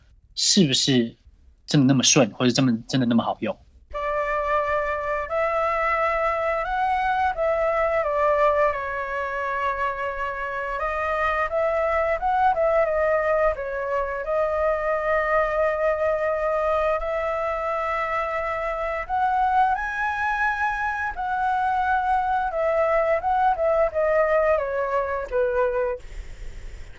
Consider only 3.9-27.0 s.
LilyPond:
\new Staff \with { instrumentName = "flute" } { \time 4/4 \tempo 4 = 87 d''2 e''2 | fis''4 e''4 d''4 cis''4~ | cis''2 dis''4 e''4 | fis''8 e''8 dis''4 cis''4 dis''4~ |
dis''2. e''4~ | e''2 fis''4 gis''4~ | gis''4 fis''2 e''4 | fis''8 e''8 dis''4 cis''4 b'4 | }